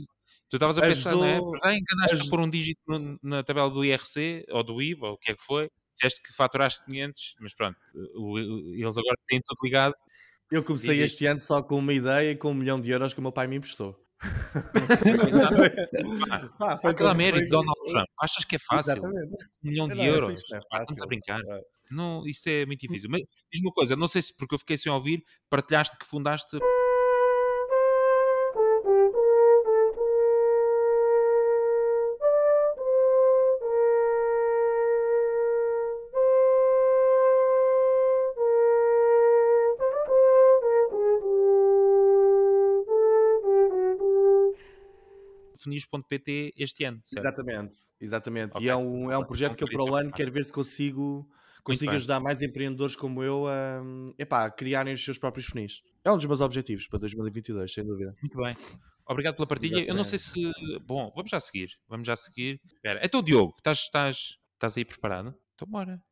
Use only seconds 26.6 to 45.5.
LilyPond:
\new Staff \with { instrumentName = "horn" } { \time 4/4 \tempo 4 = 107 b'2 c''4. a'8 | g'8 ais'4 a'8 ais'2~ | ais'2 d''4 c''4~ | c''8 ais'2.~ ais'8~ |
ais'4 c''2.~ | c''4 ais'2~ ais'8 c''16 d''16 | c''4 ais'8 gis'8 g'2~ | g'4 a'4 g'8 fis'8 g'4 | }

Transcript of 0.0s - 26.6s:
Tu estavas a pensar, ajudou, não é? Enganaste por um dígito na tabela do IRC ou do IVA, ou o que é que foi. Disseste que faturaste 500, mas pronto, eles agora têm tudo ligado. Eu comecei este ano só com uma ideia e com um milhão de euros que o meu pai me emprestou. ah, foi aquele mérito, Donald Trump. Achas que é fácil? Exatamente. Um milhão de não, euros. É fácil. Estamos a brincar. É. Não, isso é muito difícil. Mas diz uma coisa, não sei se porque eu fiquei sem ouvir, partilhaste que fundaste